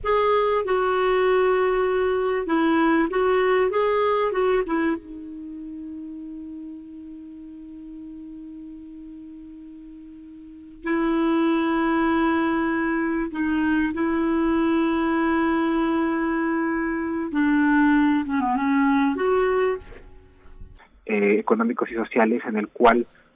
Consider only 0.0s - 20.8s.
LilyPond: \new Staff \with { instrumentName = "clarinet" } { \time 4/4 \tempo 4 = 97 gis'4 fis'2. | e'4 fis'4 gis'4 fis'8 e'8 | dis'1~ | dis'1~ |
dis'4. e'2~ e'8~ | e'4. dis'4 e'4.~ | e'1 | d'4. cis'16 b16 cis'4 fis'4 | }